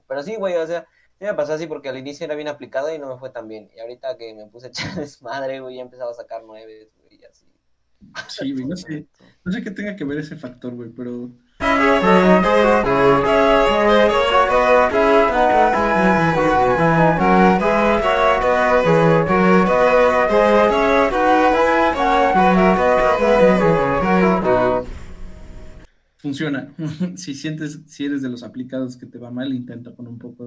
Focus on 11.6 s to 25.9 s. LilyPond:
<<
  \new Staff \with { instrumentName = "flute" } { \time 4/4 \tempo 4 = 145 e''4 dis''2 cis''4 | e''4 dis''4 cis''4 dis''4 | e''4 fis''4 gis''4. fis''8~ | fis''16 gis''4~ gis''16 fis''4 e''4.~ |
e''8 dis''4 cis''2 dis''8~ | dis''2 e''4 fis''4 | gis''4 fis''4. e''8 dis''4 | e''8 dis''8 cis''2 b'4 | }
  \new Staff \with { instrumentName = "violin" } { \time 4/4 dis''8 cis''4. c''4 gis'4 | cis''4. c''8 cis''4 b'4 | gis'4 b'2.~ | b'4. ais'4 b'4 cis''8~ |
cis''8 b'2 ais'4 b'8~ | b'4 c''4 cis''4 b'4~ | b'4 cis''4 b'8 ais'8 b'4~ | b'2 ais'4 fis'4 | }
  \new Staff \with { instrumentName = "trombone" } { \time 4/4 e'8 gis'8 a'8 dis'8 gis'8 fis'8 e'4 | gis'2~ gis'8 fis'4. | e'4 dis'4 e'4. fis'8~ | fis'8 e'8 dis'8 cis'4 gis'4 fis'8~ |
fis'4. gis'4 fis'4.~ | fis'4 gis'2 fis'4 | e'4 cis'4 fis'2 | b4 gis'4 fis'8 e'8 dis'4 | }
  \new Staff \with { instrumentName = "cello" } { \time 4/4 cis'4 fis4 gis4 cis4 | cis'4 gis4 ais4 b4 | cis'4 b8 a8 gis8 fis8 e8 dis8 | b,8 e4 fis4 gis4 ais8~ |
ais8 b4 e4 fis4 b8~ | b4 gis4 cis'4 dis'4 | e'4 ais4 fis4 b8 ais8 | gis8 fis8 e8 cis8 fis4 b,4 | }
>>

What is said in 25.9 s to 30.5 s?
funciona. si sientes, si eres de los aplicados que te va mal, intenta con un poco